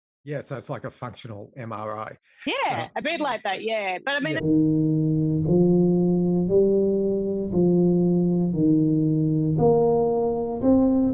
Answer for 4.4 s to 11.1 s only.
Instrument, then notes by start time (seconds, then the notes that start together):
tuba
4.40 D#3
5.48 F3
6.48 G3
7.52 F3
8.53 D#3
9.58 A#3
10.62 C4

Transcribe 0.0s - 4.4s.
Yeah, so it's like a functional MRI. Yeah, uh, a bit like that. Yeah, but I mean, yeah.